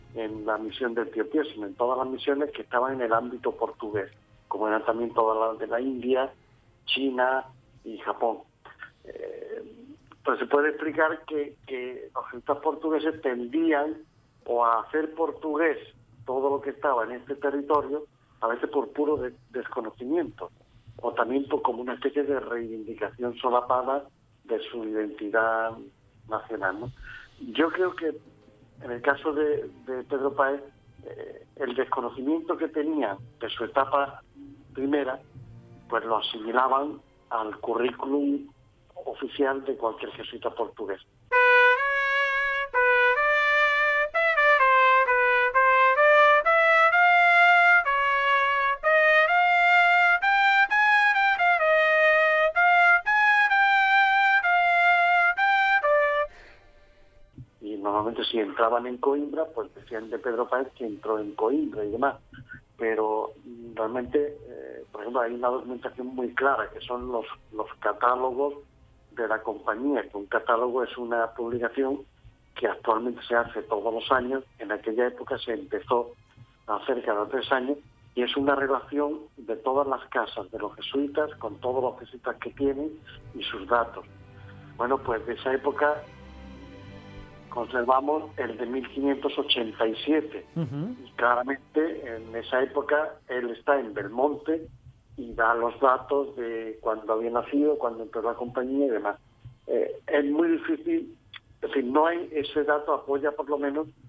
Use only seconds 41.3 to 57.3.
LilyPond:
\new Staff \with { instrumentName = "trumpet" } { \time 4/4 \tempo 4 = 128 b'4 cis''2 b'4 | d''2 e''8 d''8 c''4 | b'4 c''4 d''4 e''4 | f''2 cis''2 |
dis''4 f''2 g''4 | gis''4 g''8 f''8 dis''2 | f''4 gis''4 g''2 | f''2 g''4 d''4 | }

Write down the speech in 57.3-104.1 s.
Y normalmente si entraban en Coimbra, pues decían de Pedro Páez que entró en Coimbra y demás. Pero realmente, eh, por ejemplo, hay una documentación muy clara, que son los, los catálogos de la compañía, que un catálogo es una publicación que actualmente se hace todos los años. En aquella época se empezó a hacer cada tres años y es una relación de todas las casas de los jesuitas con todos los jesuitas que tienen y sus datos. Bueno, pues de esa época conservamos el de 1587 y claramente en esa época él está en Belmonte y da los datos de cuando había nacido, cuando entró la compañía y demás. Eh, es muy difícil, es decir, no hay ese dato apoya por lo menos